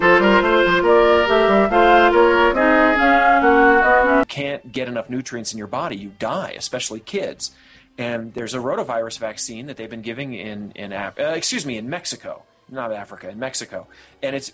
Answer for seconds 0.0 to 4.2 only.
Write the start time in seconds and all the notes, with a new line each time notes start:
0.00 F3 F4 A4 C5
0.19 G3 A#4
0.41 A3 C5
0.65 F3
0.82 A#3 A#4 D5
1.26 A3 G4 E5
1.47 G3
1.69 A3 F4 C5 F5
2.11 A#3 A#4 C#5
2.52 C4 D#4 G#4 D#5
2.95 C#4 F5
3.41 A#3 F#4 F#5
3.82 B3 D#5
4.03 C#4 E5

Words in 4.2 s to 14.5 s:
can't get enough nutrients in your body, you die, especially kids. And there's a rotavirus vaccine that they've been giving in in uh, excuse me in Mexico, not Africa, in Mexico, and it's